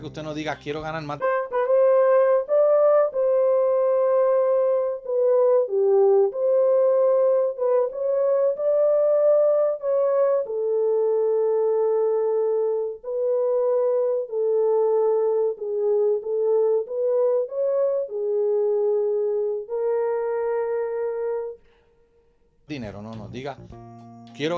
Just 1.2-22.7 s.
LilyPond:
\new Staff \with { instrumentName = "horn" } { \time 4/4 \tempo 4 = 94 c''8 b'16 c''4~ c''16 d''4 c''4~ | c''2 b'4 g'4 | c''2 b'8 cis''4 d''8~ | d''4. cis''4 a'4.~ |
a'2~ a'8 b'4.~ | b'8 a'2 gis'4 a'8~ | a'8 b'4 cis''4 gis'4.~ | gis'4 ais'2. | }